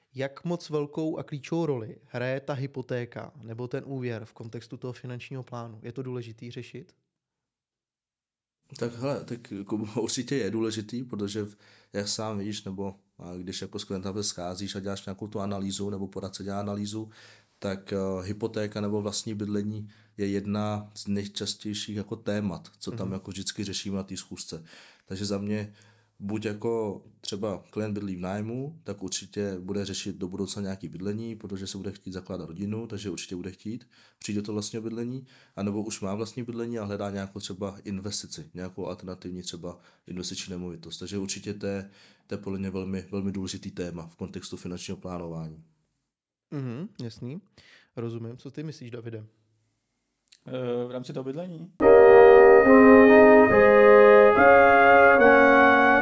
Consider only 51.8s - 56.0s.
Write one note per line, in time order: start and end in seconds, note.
51.80 52.65 A#3
51.80 52.63 C#4
51.80 52.63 G4
51.80 54.34 D#5
52.63 53.48 C4
52.63 53.07 C4
52.63 53.47 G#4
53.07 53.49 D#4
53.50 54.34 G#3
53.50 55.19 G#4
53.50 54.34 C5
54.34 55.18 C#4
54.34 56.02 C#5
54.34 55.19 F5
55.18 56.02 A#3
55.18 56.02 C#4
55.18 56.02 F#5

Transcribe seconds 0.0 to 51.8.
jak moc velkou a klíčovou roli hraje ta hypotéka nebo ten úvěr v kontextu toho finančního plánu? Je to důležitý řešit? Tak hele, tak jako určitě je důležitý, protože jak sám víš, nebo když jako s klientem scházíš a děláš nějakou tu analýzu, nebo poradce dělá analýzu, tak uh, hypotéka nebo vlastní bydlení je jedna z nejčastějších jako témat, co tam mm-hmm. jako vždycky řešíme na té schůzce. Takže za mě buď jako třeba klient bydlí v nájmu, tak určitě bude řešit do budoucna nějaký bydlení, protože se bude chtít zakládat rodinu, takže určitě bude chtít přijít do toho vlastního bydlení, anebo už má vlastní bydlení a hledá nějakou třeba investici, nějakou alternativní třeba investiční nemovitost. Takže určitě to je, to je podle mě velmi, velmi důležitý téma v kontextu finančního plánování. Mhm, jasný. Rozumím. Co ty myslíš, Davide? V rámci toho bydlení?